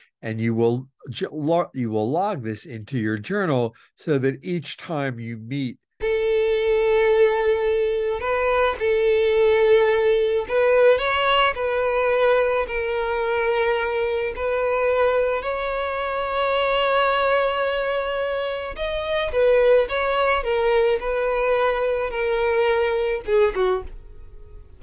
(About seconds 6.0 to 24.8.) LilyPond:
\new Staff \with { instrumentName = "violin" } { \time 4/4 \tempo 4 = 108 a'1 | b'4 a'2. | b'4 cis''4 b'2 | ais'2. b'4~ |
b'4 cis''2.~ | cis''2. dis''4 | b'4 cis''4 ais'4 b'4~ | b'4 ais'2 gis'8 fis'8 | }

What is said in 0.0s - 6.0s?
And you will you will log this into your journal so that each time you meet